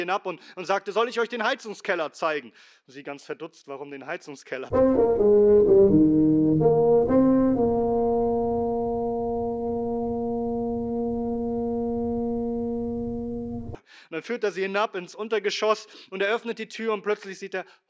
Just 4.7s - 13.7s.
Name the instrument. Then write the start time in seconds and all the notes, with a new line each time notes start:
tuba
4.73 C4
4.97 A#3
5.18 G#3
5.67 G3
5.89 D#3
6.59 A#3
7.07 C4
7.55 A#3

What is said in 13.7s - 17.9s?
Und dann führt er sie hinab ins Untergeschoss und er öffnet die Tür und plötzlich sieht er,